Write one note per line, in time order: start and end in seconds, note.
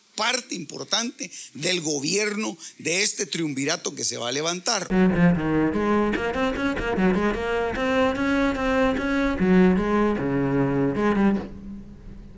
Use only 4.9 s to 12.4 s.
4.90 5.10 F#3
5.15 5.35 F3
5.35 5.72 D#3
5.72 6.12 G#3
6.15 6.34 A#3
6.34 6.54 C4
6.56 6.76 C#4
6.79 6.97 A#3
6.97 7.14 F#3
7.14 7.34 G#3
7.34 7.74 A#3
7.76 8.15 C4
8.15 8.55 C#4
8.55 8.95 C4
8.97 9.37 C#4
9.39 9.76 F#3
9.76 10.16 G#3
10.18 10.95 C#3
10.95 11.15 G#3
11.15 11.36 G3